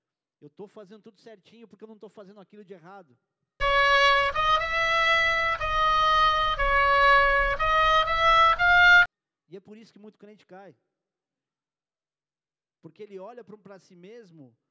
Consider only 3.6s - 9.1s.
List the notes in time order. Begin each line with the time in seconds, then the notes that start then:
3.60 C#5
4.34 D#5
4.59 E5
5.59 D#5
6.57 C#5
7.58 D#5
8.05 E5
8.58 F5